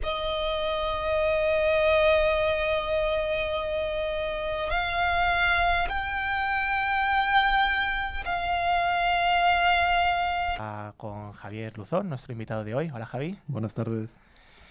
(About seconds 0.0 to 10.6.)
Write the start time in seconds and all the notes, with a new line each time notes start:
0.03 D#5
4.70 F5
5.88 G5
8.25 F5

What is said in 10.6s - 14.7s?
con Javier Luzón, nuestro invitado de hoy. Hola, Javi. Buenas tardes.